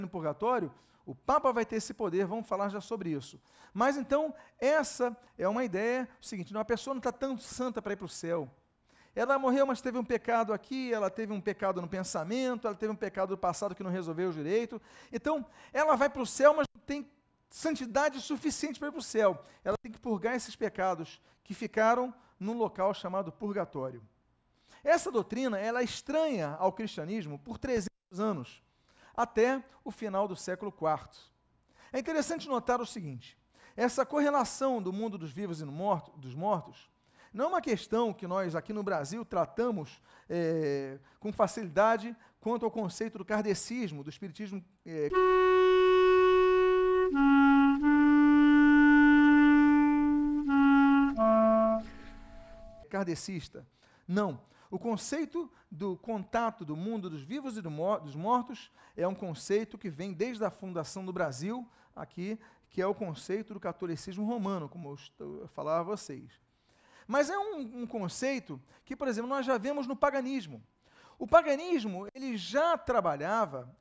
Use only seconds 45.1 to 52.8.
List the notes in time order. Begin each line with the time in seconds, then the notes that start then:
45.10 F#4
47.10 C#4
47.79 D4
50.44 C#4
51.13 A3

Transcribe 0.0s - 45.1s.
no purgatório, o Papa vai ter esse poder, vamos falar já sobre isso. Mas então, essa é uma ideia, o seguinte, uma pessoa não está tão santa para ir para o céu. Ela morreu, mas teve um pecado aqui, ela teve um pecado no pensamento, ela teve um pecado do passado que não resolveu direito. Então, ela vai para o céu, mas não tem santidade suficiente para ir para o céu. Ela tem que purgar esses pecados que ficaram num local chamado purgatório. Essa doutrina ela é estranha ao cristianismo por 300 anos, até o final do século IV. É interessante notar o seguinte: essa correlação do mundo dos vivos e morto, dos mortos não é uma questão que nós aqui no Brasil tratamos é, com facilidade quanto ao conceito do kardecismo, do espiritismo é,